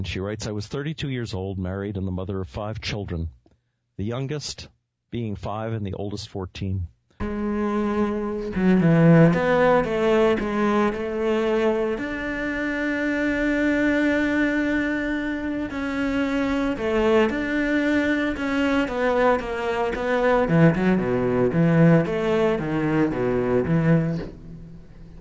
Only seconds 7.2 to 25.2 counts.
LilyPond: \new Staff \with { instrumentName = "cello" } { \time 4/4 \tempo 4 = 113 gis2~ gis8 fis8 e4 | b4 a4 gis4 a4~ | a4 d'2.~ | d'1 |
cis'2 a4 d'4~ | d'4 cis'4 b4 ais4 | b4 e8 fis8 b,4 e4 | a4 dis4 b,4 e4 | }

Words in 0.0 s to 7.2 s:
She writes, I was 32 years old, married, and the mother of five children. The youngest being five and the oldest 14.